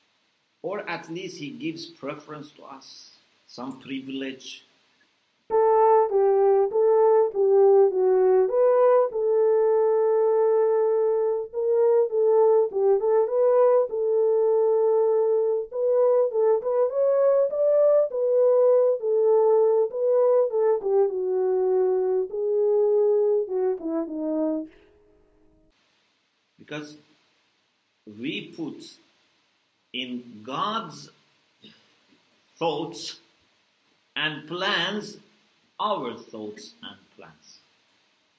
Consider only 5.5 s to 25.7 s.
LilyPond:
\new Staff \with { instrumentName = "horn" } { \time 4/4 \tempo 4 = 100 a'4 g'4 a'4 g'4 | fis'4 b'4 a'2~ | a'2 ais'4 a'4 | g'8 a'8 b'4 a'2~ |
a'4 b'4 a'8 b'8 cis''4 | d''4 b'4. a'4. | b'4 a'8 g'8 fis'2 | gis'2 fis'8 e'8 dis'4 | }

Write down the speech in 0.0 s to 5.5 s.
or at least He gives preference to us, some privilege.